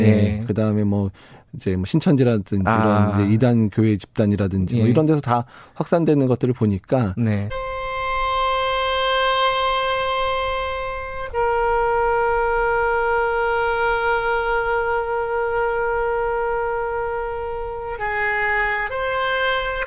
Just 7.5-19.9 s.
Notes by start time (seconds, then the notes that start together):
7.50 C5
11.33 A#4
17.98 G#4
18.89 C5